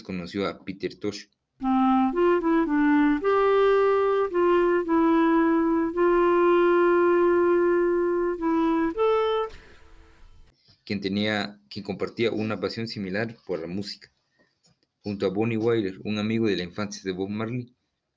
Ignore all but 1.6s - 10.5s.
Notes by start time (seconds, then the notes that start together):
1.60 C4
2.13 F4
2.40 E4
2.65 D4
3.20 G4
4.30 F4
4.84 E4
5.93 F4
8.37 E4
8.94 A4